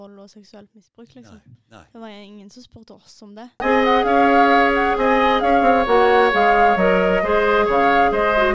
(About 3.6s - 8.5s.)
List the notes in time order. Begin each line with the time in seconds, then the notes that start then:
3.60 C4 G#4 D#5 G#5
3.84 F#5
4.03 C#4 C#5 F5
4.74 F#5
4.97 C4 D#5 G#5
5.40 C#4 C#5 F5
5.61 C4
5.86 A#3 F#4 F#5
6.31 G#3 G#4 F5
6.76 F#3 A#4 D#5
7.22 G#3 G#4 C5
7.65 C#3 C#5 F5
8.11 G#3 C5 D#5
8.36 F#4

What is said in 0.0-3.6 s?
vold og seksuelt misbruk, liksom. nei, nei, Det var ingen som spurte oss om det.